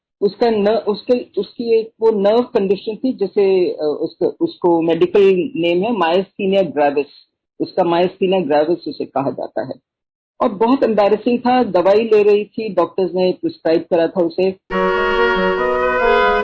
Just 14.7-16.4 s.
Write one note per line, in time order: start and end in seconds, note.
14.70 14.93 F#3
14.70 16.00 F#4
14.70 15.78 A#4
14.70 15.57 C#5
14.95 15.15 G#3
15.15 15.35 A#3
15.35 15.55 F#3
15.55 15.99 B3
15.55 15.98 D#5
15.80 16.43 B4
15.98 16.21 A#3
15.98 16.43 G#4
15.98 16.41 F5
16.22 16.43 G#3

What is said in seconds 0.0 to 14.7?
उसका न, उसके, उसकी एक वो नर्व कंडीशन थी, जैसे उसको उसको मेडिकल नेम है माइस्थीनिया ग्रेविस उसका माइस्थीनिया ग्रेविस उसे कहा जाता है। और बहुत एम्बेरसिंग था, दवाई ले रही थी डॉक्टर्स ने प्रिस्क्राइब करा था उसे,